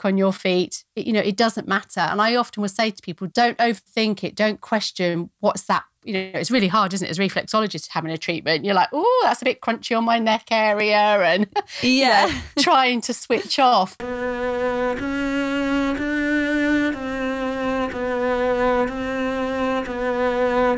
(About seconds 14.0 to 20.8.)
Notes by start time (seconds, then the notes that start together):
14.00 B3
14.99 C#4
15.97 D4
16.93 C4
17.91 B3
18.88 C4
19.86 B3